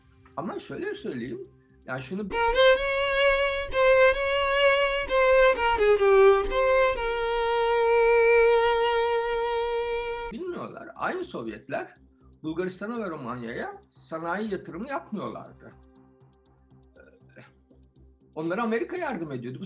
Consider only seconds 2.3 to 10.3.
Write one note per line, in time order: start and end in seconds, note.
2.31 2.54 A#4
2.54 2.75 C5
2.75 3.68 C#5
3.72 4.14 C5
4.14 5.07 C#5
5.08 5.55 C5
5.56 5.78 A#4
5.78 5.98 G#4
5.98 6.45 G4
6.50 6.95 C5
6.95 10.31 A#4